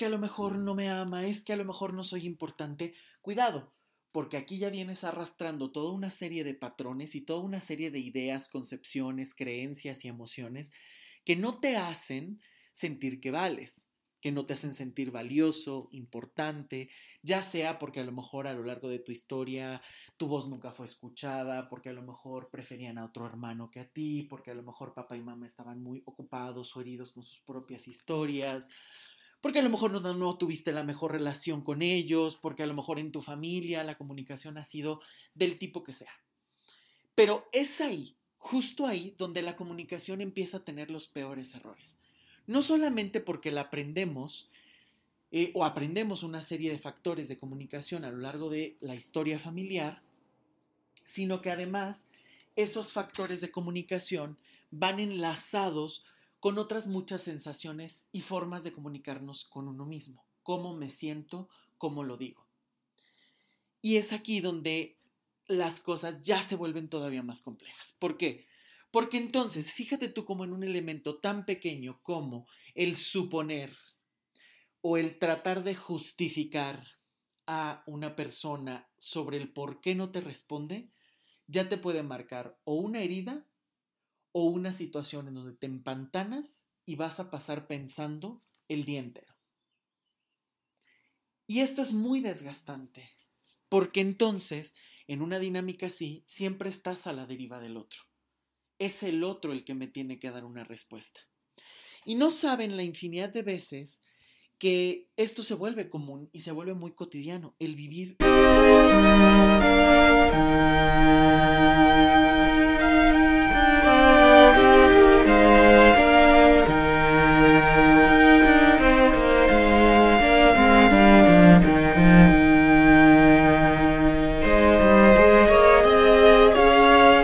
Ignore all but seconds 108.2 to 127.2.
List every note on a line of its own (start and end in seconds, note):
108.20 108.90 C4
108.20 109.60 D#4
108.20 108.54 G4
108.20 109.60 D#5
108.54 108.89 G#4
108.89 109.61 G3
108.89 113.82 A#4
109.60 110.32 A#3
109.60 110.30 D4
109.60 110.30 F5
110.30 112.44 D#3
110.30 113.83 D#4
110.30 112.78 G5
112.44 113.50 D#4
112.80 113.12 F5
113.12 115.24 G5
113.53 113.85 D4
113.82 114.19 C4
113.82 114.52 D4
113.82 114.52 D5
114.19 114.55 B3
114.52 114.90 C4
114.52 115.94 D#4
114.52 115.25 G4
114.91 115.24 A#3
115.24 115.94 G#3
115.24 115.95 C5
115.24 116.68 F5
115.94 116.65 A#3
115.94 116.66 D4
115.94 118.80 A#4
116.67 118.08 D#3
116.67 120.20 D#4
116.67 119.47 G5
118.08 118.44 D#4
118.44 118.79 D4
118.79 119.13 C4
118.79 120.19 C5
119.13 119.49 A#3
119.47 120.19 G#3
119.47 121.59 F5
120.19 120.55 A#3
120.19 120.55 D4
120.19 124.41 A#4
120.55 120.90 G#3
120.55 120.90 C4
120.90 121.25 G3
120.90 121.59 D4
121.27 121.63 F3
121.59 121.96 D#3
121.59 125.12 D#4
121.59 124.45 G5
121.96 122.31 F3
122.31 124.42 D#3
124.41 124.79 G#3
124.41 125.47 C5
124.41 126.54 D#5
124.80 125.15 G3
125.15 125.49 G#3
125.15 127.24 G#4
125.48 125.84 A#3
125.48 125.83 C#5
125.83 126.54 C4
125.83 126.52 D#5
126.52 127.24 C#4
126.52 127.23 C#5
126.52 127.24 F5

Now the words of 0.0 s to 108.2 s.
que a lo mejor no me ama, es que a lo mejor no soy importante, cuidado, porque aquí ya vienes arrastrando toda una serie de patrones y toda una serie de ideas, concepciones, creencias y emociones que no te hacen sentir que vales que no te hacen sentir valioso, importante, ya sea porque a lo mejor a lo largo de tu historia tu voz nunca fue escuchada, porque a lo mejor preferían a otro hermano que a ti, porque a lo mejor papá y mamá estaban muy ocupados o heridos con sus propias historias, porque a lo mejor no, tuviste la mejor relación con ellos, porque a lo mejor en tu familia la comunicación ha sido del tipo que sea. Pero es ahí, justo ahí, donde la comunicación empieza a tener los peores errores no solamente porque la aprendemos eh, o aprendemos una serie de factores de comunicación a lo largo de la historia familiar, sino que además esos factores de comunicación van enlazados con otras muchas sensaciones y formas de comunicarnos con uno mismo, cómo me siento, cómo lo digo. Y es aquí donde las cosas ya se vuelven todavía más complejas. ¿Por qué? Porque entonces, fíjate tú como en un elemento tan pequeño como el suponer o el tratar de justificar a una persona sobre el por qué no te responde, ya te puede marcar o una herida o una situación en donde te empantanas y vas a pasar pensando el día entero. Y esto es muy desgastante, porque entonces, en una dinámica así, siempre estás a la deriva del otro es el otro el que me tiene que dar una respuesta. Y no saben la infinidad de veces que esto se vuelve común y se vuelve muy cotidiano, el vivir